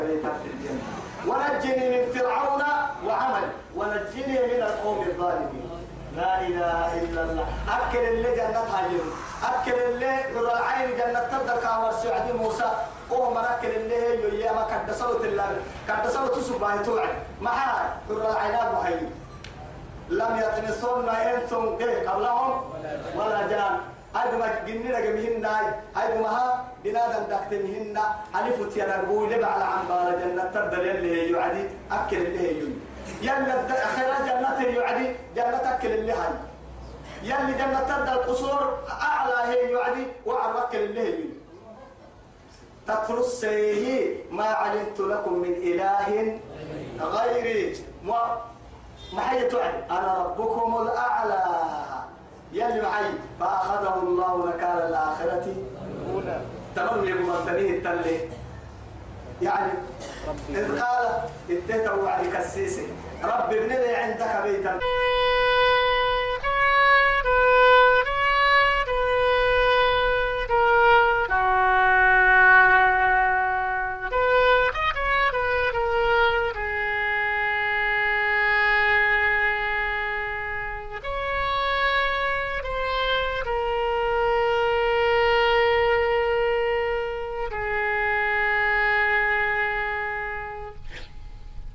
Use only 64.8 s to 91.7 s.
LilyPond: \new Staff \with { instrumentName = "oboe" } { \time 4/4 \tempo 4 = 74 b'2 cis''4 b'4 | cis''4 b'2 ais'4 | fis'2.~ fis'8 b'8~ | b'16 dis''16 cis''8 b'8 ais'4 gis'4.~ |
gis'1 | cis''2 c''4 ais'4~ | ais'1 | gis'1 | }